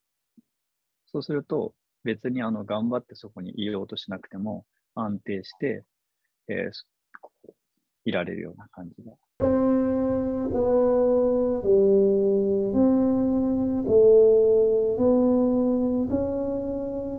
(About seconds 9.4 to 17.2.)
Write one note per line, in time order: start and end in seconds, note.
9.40 10.50 C4
10.53 11.63 B3
11.63 12.73 G3
12.73 13.84 C4
13.87 14.97 A3
14.97 16.08 B3
16.09 17.19 C#4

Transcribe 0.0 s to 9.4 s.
そうすると、別にあの、頑張ってそこにいようとしなくても、安定して、えー、いられるような感じが